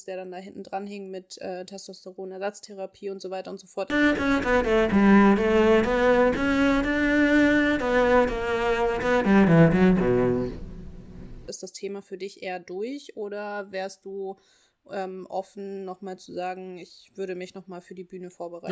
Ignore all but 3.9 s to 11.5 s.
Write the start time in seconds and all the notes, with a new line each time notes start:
3.90 D4
4.18 C#4
4.43 B3
4.64 A3
4.91 G3
5.37 A3
5.84 B3
6.35 C#4
6.84 D4
7.80 B3
8.28 A#3
9.01 B3
9.24 G3
9.47 E3
9.72 F#3
10.00 B2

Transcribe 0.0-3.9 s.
der dann da hinten dran hing mit äh, Testosteronersatztherapie und so weiter und so fort,